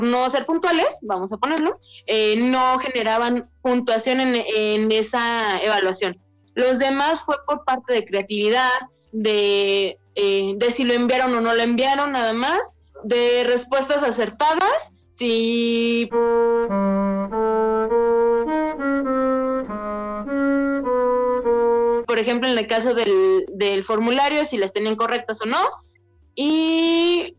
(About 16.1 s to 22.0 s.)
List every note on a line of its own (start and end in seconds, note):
16.11 16.68 A#3
16.68 17.27 G3
17.30 17.88 A3
17.88 18.45 A#3
18.45 18.75 D#4
18.77 19.03 C#4
19.03 19.63 C4
19.68 20.24 G#3
20.24 20.82 C#4
20.82 21.42 B3
21.43 22.02 A#3